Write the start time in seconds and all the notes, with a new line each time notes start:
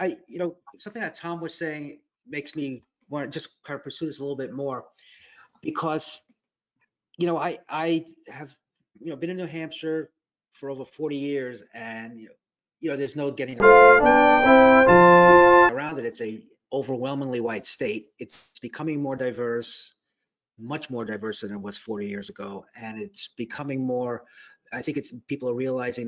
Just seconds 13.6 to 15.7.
13.60 A3 F4 C5 F5
13.99 B3 D4 D5 G5
14.42 C4 E4 C5
14.86 F3 F4 A5
15.28 F4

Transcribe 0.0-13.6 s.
I, I, you know, something that Tom was saying makes me want to just kind of pursue this a little bit more because, you know, I, I have, you know, been in New Hampshire for over 40 years and, you know, you know, there's no getting